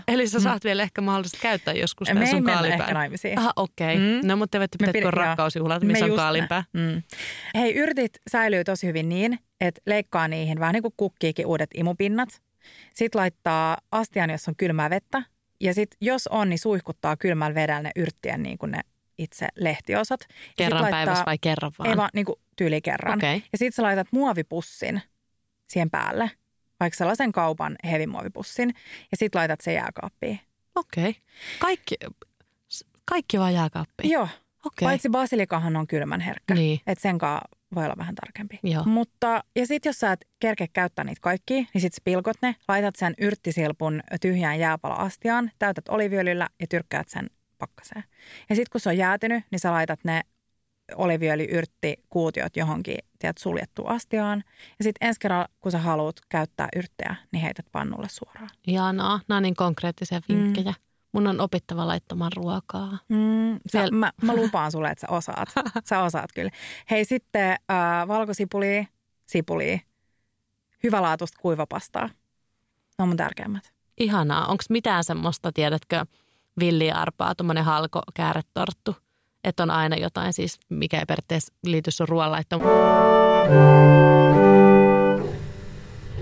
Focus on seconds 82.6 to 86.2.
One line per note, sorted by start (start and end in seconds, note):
82.60 83.47 F#3
82.60 83.46 A3
82.60 83.46 A4
82.60 83.48 D5
83.46 84.33 D3
83.46 85.22 D4
83.46 83.89 G4
83.46 84.34 C5
83.90 84.33 F#4
84.33 85.19 G3
84.33 85.19 G4
84.33 85.20 B4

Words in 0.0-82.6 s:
Eli sä saat mm. vielä ehkä mahdollisesti käyttää joskus Me sun kaalinpää. ehkä naimisiin. Aha, okei. Okay. Mm. No mutta te voitte pitää rakkausjuhlat, missä on kaalinpää. Mm. Hei, yrtit säilyy tosi hyvin niin, että leikkaa niihin vähän niin kuin kukkiikin uudet imupinnat. Sitten laittaa astian, jos on kylmää vettä. Ja sitten jos on, niin suihkuttaa kylmällä vedellä ne yrttien niin kuin ne itse lehtiosat. Kerran laittaa, päivässä vai kerran vaan? Ei vaan niin kuin tyyli kerran. Okay. Ja sitten sä laitat muovipussin siihen päälle, vaikka sellaisen kaupan hevimuovipussin, ja sitten laitat se jääkaappiin. Okei. Okay. Kaikki, kaikki vaan jääkaappiin? Joo. Okay. Paitsi basilikahan on kylmän herkkä. Niin. Että sen voi olla vähän tarkempi. Joo. Mutta, ja sitten jos sä et kerke käyttää niitä kaikki, niin sitten pilkot ne, laitat sen yrttisilpun tyhjään jääpaloastiaan, täytät oliviöljyllä ja tyrkkäät sen pakkaseen. Ja sitten kun se on jäätynyt, niin sä laitat ne oliviöljy-yrtti kuutiot johonkin tiedät, suljettuun astiaan. Ja sitten ensi kerralla, kun sä haluat käyttää yrttejä, niin heität pannulle suoraan. Ihanaa. Nämä on niin konkreettisia vinkkejä. Mm. Mun on opittava laittamaan ruokaa. Mm, sä, Siel... mä, mä lupaan sulle, että sä osaat. Sä osaat kyllä. Hei sitten äh, valkosipuli, sipuli, hyvälaatuista kuivapastaa. Ne on mun tärkeimmät. Ihanaa. Onko mitään semmoista, tiedätkö, villiarpaa, tuommoinen halko kääretorttu, että on aina jotain siis, mikä ei periaatteessa liity sun ruoanlaittoon,